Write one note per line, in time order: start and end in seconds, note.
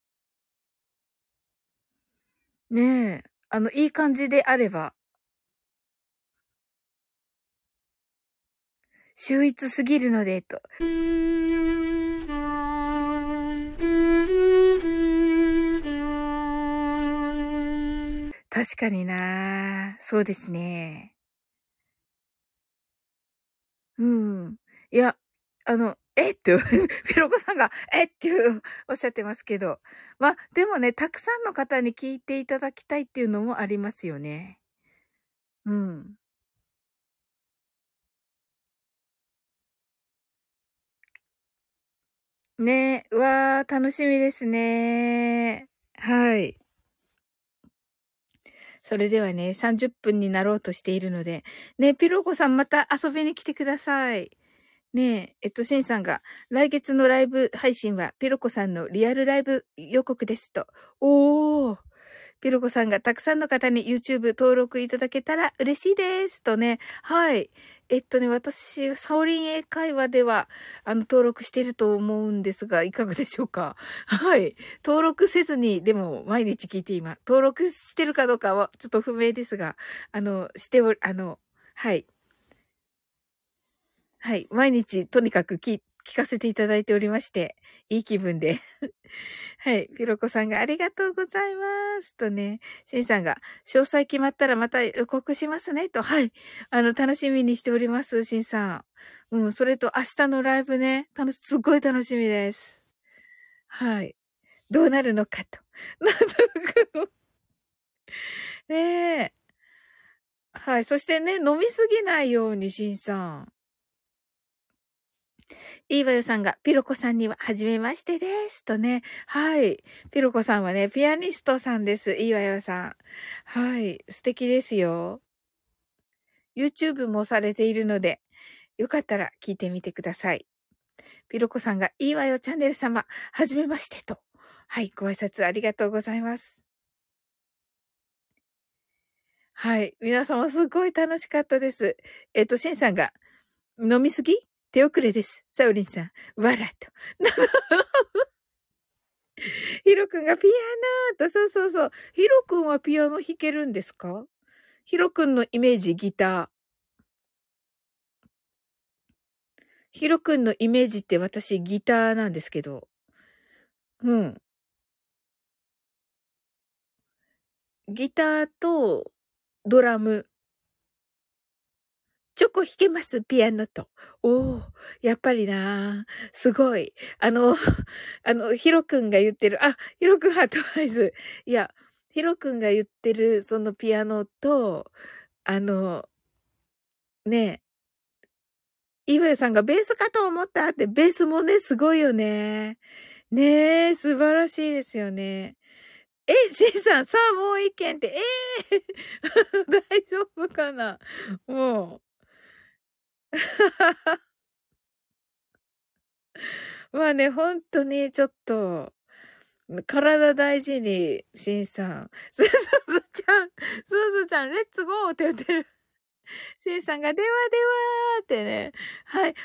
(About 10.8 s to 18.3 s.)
10.80 12.27 E4
12.27 13.77 D4
13.80 14.27 E4
14.27 14.77 F#4
14.82 15.82 E4
15.82 18.31 D4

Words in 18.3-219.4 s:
確かになそうですね。うん。いや、あの、えっ？て、ピロコさんが、えっ？ておっしゃってますけど。まあ、でもね、たくさんの方に聞いていただきたいっていうのもありますよね。うん。ねえ、わー、楽しみですね。はい。それではね、30分になろうとしているので、ね、ピロコさんまた遊びに来てください。ねえ、えっと、シンさんが、来月のライブ配信は、ピロコさんのリアルライブ予告ですと。おー。ピロコさんがたくさんの方に YouTube 登録いただけたら嬉しいです。とね。はい。えっとね、私、サオリン英会話では、あの、登録してると思うんですが、いかがでしょうか？はい。登録せずに、でも、毎日聞いて今、登録してるかどうかは、ちょっと不明ですが、あの、してお、あの、はい。はい。毎日、とにかく聞、聞かせていただいておりまして、いい気分ではい。ピロコさんがありがとうございます。とね、シンさんが、詳細決まったらまた予告しますね。と、 はい。あの、楽しみにしております、シンさん。うん、それと明日のライブね、楽し、すっごい楽しみです。はい。どうなるのかと。なんだろう。ねえ。はい。そしてね、飲みすぎないように、シンさん。いいわよさんが、ピロコさんには、はじめましてです。とね。はい。ピロコさんはね、ピアニストさんです。いいわよさん。はい。素敵ですよ。YouTube もされているので、よかったら聞いてみてください。ピロコさんが、いいわよ、チャンネル様、はじめましてと。はい、ご挨拶ありがとうございます。はい。皆様すごい楽しかったです。えっ、と、シンさんが、飲みすぎ？手遅れです。サウリンさん、わらと。ヒロくんがピアノと、そうそうそう。ヒロくんはピアノ弾けるんですか？ヒロくんのイメージギター。ヒロくんのイメージって私ギターなんですけど。うん。ギターとドラム。チョコ弾けますピアノと。おー、やっぱりなすごい。あの、あの、ヒロくんが言ってる、あ、ヒロくんハートアイズ。いや、ヒロくんが言ってる、そのピアノと、あの、ねえ、イワヨさんがベースかと思ったって、ベースもね、すごいよね。ねえ、素晴らしいですよね。え、シンさん、さあもう一件って、ええー、大丈夫かなもう。まあね、ほんとに、ちょっと、体大事に、シンさん。すずちゃん、すずちゃん、レッツゴーって言ってる。シンさんが、ではではーってね。はい。